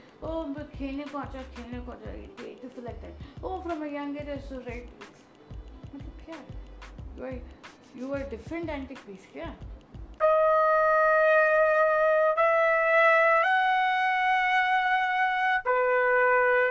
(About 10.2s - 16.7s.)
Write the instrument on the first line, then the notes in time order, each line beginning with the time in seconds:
trumpet
10.20 D#5
12.36 E5
13.43 F#5
15.65 B4